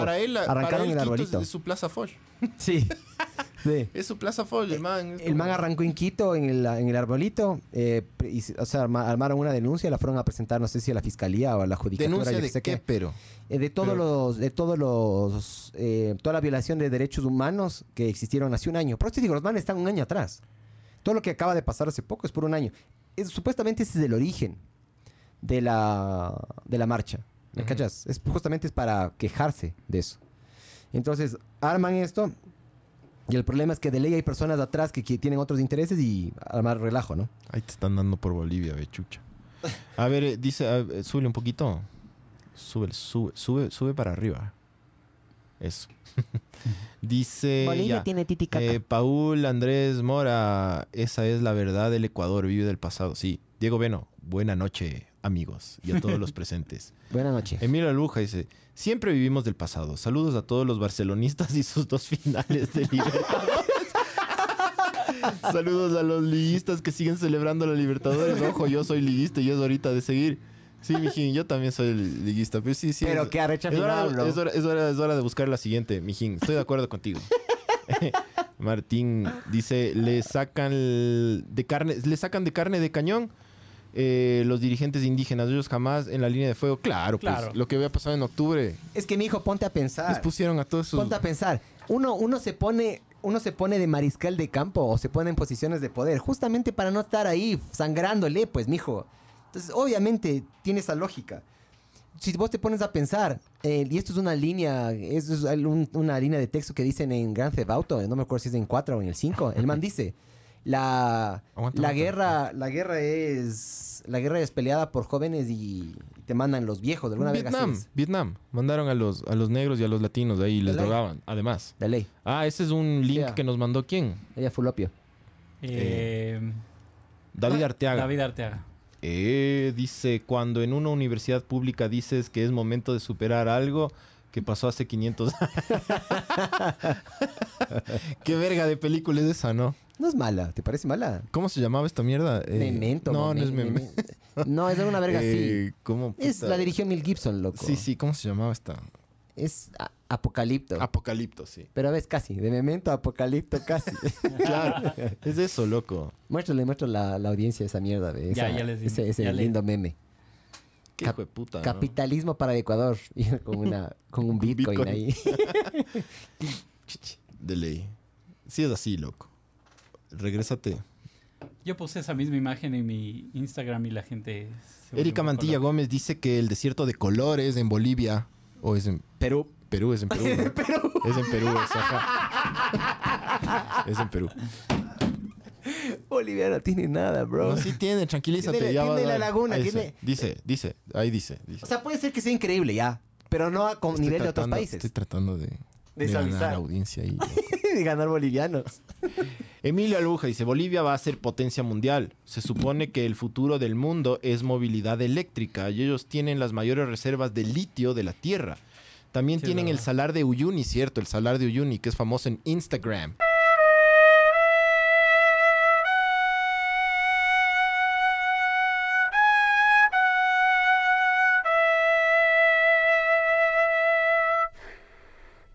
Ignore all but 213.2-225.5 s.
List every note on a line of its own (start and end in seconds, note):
213.20 213.57 E5
213.57 214.32 D#5
214.32 215.84 E5
215.84 219.11 F#5
219.12 219.89 G#5
219.91 221.44 F#5
221.44 224.51 E5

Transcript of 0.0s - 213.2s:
Para él, para Arrancaron él el Quito arbolito. es, es su plaza Foch. Sí. sí. Es su plaza Foch, el man. El man arrancó en Quito, en el, en el arbolito. eh, y o sea, arma- armaron una denuncia, la fueron a presentar, no sé si a la fiscalía o a la judicatura. Denuncia yo de sé qué, pero... Eh, de todos Pero- los, de todos los, eh, toda la violación de derechos humanos que existieron hace un año. Por eso te digo, los manes están un año atrás. Todo lo que acaba de pasar hace poco es por un año. Es- supuestamente ese es el origen de la, de la marcha. ¿Me Ujú. cachas? Es, justamente es para quejarse de eso. Entonces, arman esto. Y el problema es que de ley hay personas atrás que, que tienen otros intereses y armar relajo, ¿no? Ahí te están dando por Bolivia, bechucha. A ver, eh, dice, a ver, súbele un poquito. Sube, sube, sube, sube para arriba. Eso. dice. ya. tiene titicaca. Eh, Paul Andrés Mora, esa es la verdad del Ecuador, vive del pasado. Sí. Diego Beno, buena noche. Amigos y a todos los presentes. Buenas noches. Emilio Luja dice, siempre vivimos del pasado. Saludos a todos los barcelonistas y sus dos finales de Libertadores. Saludos a los liguistas que siguen celebrando la Libertadores. Ojo, yo soy liguista y es ahorita de seguir. Sí, mijín, yo también soy liguista. Pero sí, sí. Pero es- qué arrecha es hora, bro. es, hora, es hora- es hora de buscar la siguiente, mijín. Estoy de acuerdo contigo. Martín dice, le sacan de carne, le sacan de carne de cañón eh, los dirigentes indígenas, ellos jamás en la línea de fuego. Claro, Claro. pues lo que había pasado en octubre, Es que mi hijo, ponte a pensar. les pusieron a todos sus... Ponte a pensar. Uno, uno se pone. Uno se pone de mariscal de campo o se pone en posiciones de poder, justamente para no estar ahí sangrándole, pues, mijo. Entonces, obviamente, tiene esa lógica. Si vos te pones a pensar, eh, y esto es una línea, es un- una línea de texto que dicen en Grand Theft Auto, no me acuerdo si es en 4 o en el 5, el man dice, la, Aguanta, la aguanta. guerra, la guerra es, la guerra es peleada por jóvenes y te mandan los viejos, de alguna Vietnam, es. Vietnam. Mandaron a los, a los negros y a los latinos de ahí y les ley. drogaban, además. De ley, Ah, ese es un link Yeah. que nos mandó quién? ella fue opio. Eh, David Arteaga. David Arteaga. Eh, dice, cuando en una universidad pública dices que es momento de superar algo que pasó hace 500 años. Qué verga de película es esa, ¿no? No es mala, ¿te parece mala? ¿Cómo se llamaba esta mierda? Eh, Memento. No, no es Mem- Memento. Mem- No, es de una verga así. Eh, ¿Cómo? Es la dirigió Mel Gibson, loco. Sí, sí, ¿cómo se llamaba esta? Es Apocalipto. Apocalipto, sí. Pero ves casi, de Memento a Apocalipto casi. Claro, es eso, loco. muéstrale, muéstrale la, la audiencia esa mierda de Ya, esa- ya les ese, ese ya le- lindo meme. Qué Cap- hijo de puta. ¿no? Capitalismo para Ecuador. Con, una, con un Bitcoin, Bitcoin. ahí. De ley. Sí es así, loco. Regrésate. Yo puse esa misma imagen en mi Instagram y la gente... se Erika Mantilla. Gómez dice que el desierto de colores en Bolivia, o es en Perú. Perú, es en Perú. ¿no? Es en Perú, es, ajá. Es en Perú. Bolivia no tiene nada, bro. No, sí tiene, tranquilízate. Tiene- ya va la laguna, tiene- Dice, dice, ahí dice. dice. O sea, puede ser que sea increíble ya. Pero no a con Estoy nivel de otros países. Estoy tratando de, De de ganar audiencia loco. de ganar bolivianos. Emilio Aluja dice, Bolivia va a ser potencia mundial. Se supone que el futuro del mundo es movilidad eléctrica y ellos tienen las mayores reservas de litio de la Tierra. También Sí, tienen el salar de Uyuni, ¿cierto? El salar de Uyuni, que es famoso en Instagram.